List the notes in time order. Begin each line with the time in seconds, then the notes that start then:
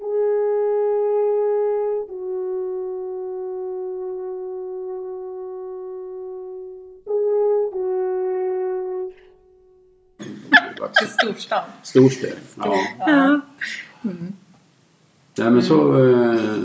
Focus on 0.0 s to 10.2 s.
0.00 G#4
2.08 F#4
7.06 G#4
7.72 F#4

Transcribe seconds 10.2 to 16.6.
Till storstan. Storstäd. Ja. Ja. Nej men så, eh,